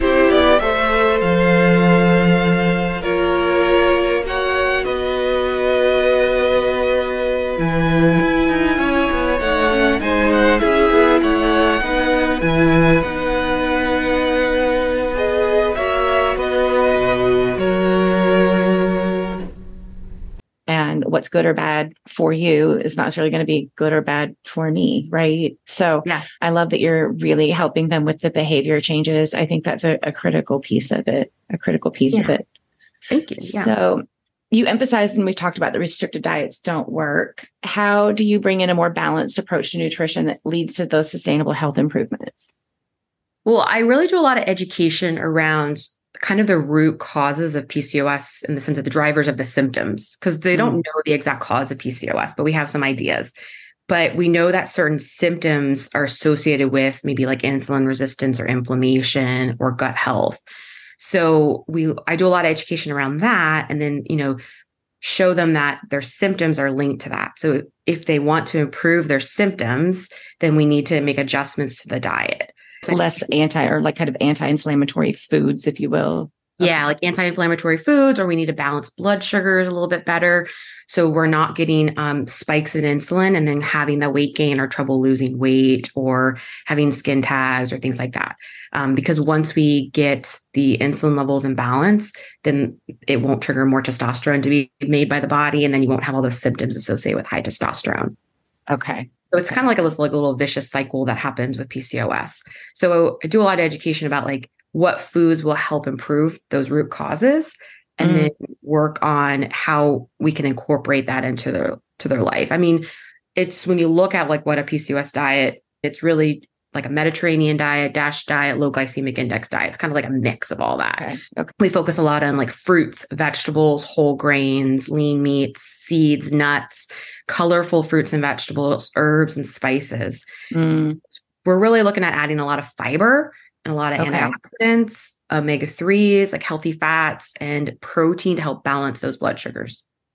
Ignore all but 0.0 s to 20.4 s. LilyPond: <<
  \new Staff \with { instrumentName = "violin" } { \time 4/4 \tempo 4 = 99 c''8 d''8 e''4 f''2~ | f''4 cis''2 fis''4 | dis''1~ | dis''8 gis''2. fis''8~ |
fis''8 gis''8 fis''8 e''4 fis''4.~ | fis''8 gis''4 fis''2~ fis''8~ | fis''4 dis''4 e''4 dis''4~ | dis''4 cis''2. | }
  \new Staff \with { instrumentName = "violin" } { \time 4/4 g'4 c''2.~ | c''4 ais'2 cis''4 | b'1~ | b'2~ b'8 cis''4.~ |
cis''8 c''4 gis'4 cis''4 b'8~ | b'1~ | b'2 cis''4 b'4~ | b'4 ais'2. | }
  \new Staff \with { instrumentName = "viola" } { \time 4/4 e'4 a'2.~ | a'4 f'2 fis'4~ | fis'1~ | fis'8 e'2. dis'8 |
cis'8 dis'4 e'2 dis'8~ | dis'8 e'4 dis'2~ dis'8~ | dis'4 gis'4 fis'2~ | fis'1 | }
  \new Staff \with { instrumentName = "cello" } { \time 4/4 c'8 b8 a4 f2~ | f4 ais2. | b1~ | b8 e4 e'8 dis'8 cis'8 b8 a8~ |
a8 gis4 cis'8 b8 a4 b8~ | b8 e4 b2~ b8~ | b2 ais4 b4 | b,4 fis2. | }
>>